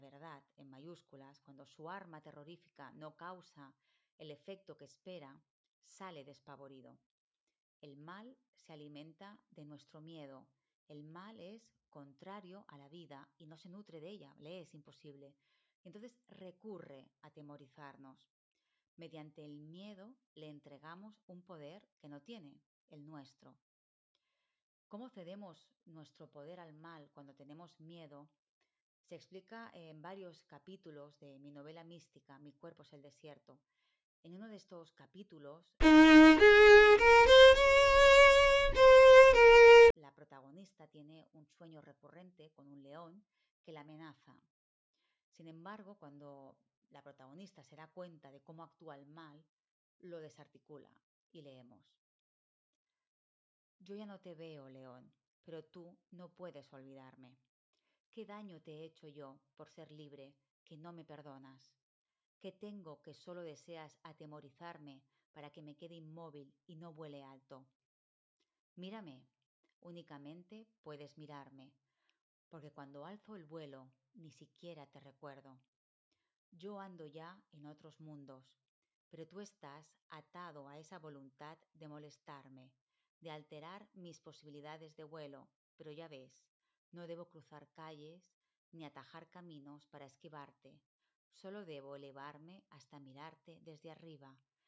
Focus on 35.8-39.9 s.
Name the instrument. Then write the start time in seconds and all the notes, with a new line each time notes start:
violin
35.82 D#4
36.39 G#4
36.98 A#4
37.26 C5
37.54 C#5
38.75 C5
39.33 A#4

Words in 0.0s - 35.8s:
verdad en mayúsculas, cuando su arma terrorífica no causa el efecto que espera, sale despavorido. El mal se alimenta de nuestro miedo. El mal es contrario a la vida y no se nutre de ella, le es imposible. Entonces recurre a temorizarnos. Mediante el miedo le entregamos un poder que no tiene, el nuestro. ¿Cómo cedemos nuestro poder al mal cuando tenemos miedo? Se explica en varios capítulos de mi novela mística, Mi cuerpo es el desierto. En uno de estos capítulos,